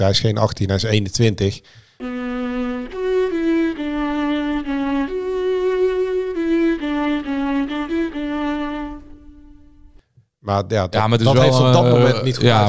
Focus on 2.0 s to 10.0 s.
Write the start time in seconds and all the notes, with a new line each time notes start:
2.00 B3
2.92 F#4
3.30 E4
3.77 D4
4.64 C#4
5.08 F#4
6.35 E4
6.80 D4
7.24 C#4
7.68 D4
7.89 E4
8.13 D4